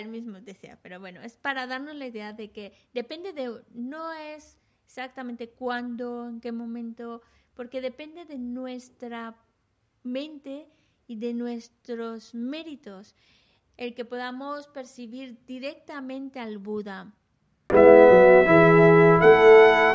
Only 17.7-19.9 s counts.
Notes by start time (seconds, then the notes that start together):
17.70 G#3 B3 E4 E5
18.09 F#3 F#4
18.45 E3 E4 G#4
19.20 A3 A4 F#5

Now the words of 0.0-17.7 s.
él mismo decía, pero bueno, es para darnos la idea de que depende de, no es exactamente cuándo, en qué momento, porque depende de nuestra mente y de nuestros méritos el que podamos percibir directamente al Buda